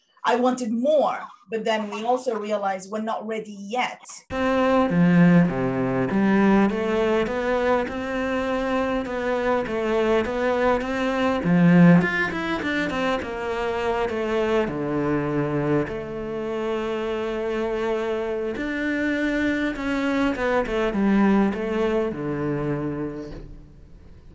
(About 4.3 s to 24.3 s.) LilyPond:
\new Staff \with { instrumentName = "cello" } { \time 4/4 \tempo 4 = 101 c'4 f4 c4 g4 | a4 b4 c'2 | b4 a4 b4 c'4 | f4 f'8 e'8 d'8 c'8 ais4~ |
ais8 a4 d2 a8~ | a1 | d'2 cis'4 b8 a8 | g4 a4 d2 | }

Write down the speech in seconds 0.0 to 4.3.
I wanted more, but then we also realized we're not ready yet